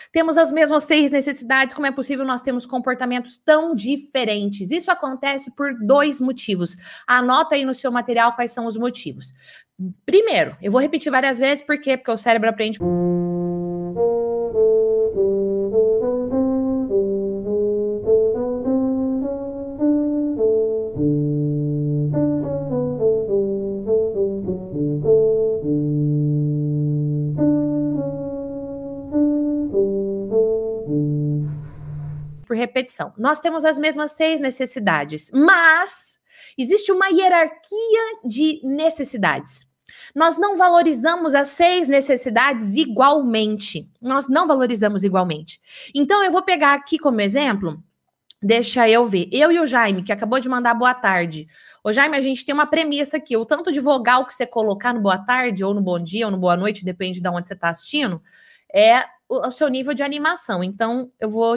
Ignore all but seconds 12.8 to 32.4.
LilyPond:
\new Staff \with { instrumentName = "tuba" } { \time 4/4 \tempo 4 = 103 f2 ais4 a4 | g4 a8 b8 c'4 g4 | gis4 a8 b8 c'4 cis'4 | d'4 a4 d2 |
d'8 cis'8 b8 a8 g4 a8 g8 | fis8 d8 a4 d2~ | d4 d'4 cis'2 | d'4 g4 a4 d4 | }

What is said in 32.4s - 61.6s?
por repetição. Nós temos as mesmas seis necessidades, mas existe uma hierarquia de necessidades. Nós não valorizamos as seis necessidades igualmente. Nós não valorizamos igualmente. Então, eu vou pegar aqui como exemplo. Deixa eu ver. Eu e o Jaime, que acabou de mandar boa tarde. Ô, Jaime, a gente tem uma premissa aqui. O tanto de vogal que você colocar no boa tarde, ou no bom dia, ou no boa noite, depende de onde você está assistindo, é o, seu nível de animação. Então, eu vou